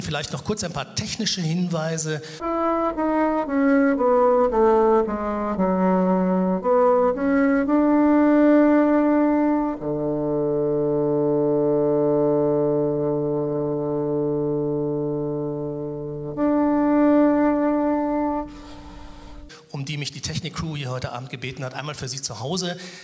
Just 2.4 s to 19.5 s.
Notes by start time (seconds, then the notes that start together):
2.40 E4
2.96 D#4
3.46 C#4
3.96 B3
4.51 A3
5.06 G#3
5.56 F#3
6.61 B3
7.14 C#4
7.66 D4
9.79 D3
16.35 D4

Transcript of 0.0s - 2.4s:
Vielleicht noch kurz ein paar technische Hinweise,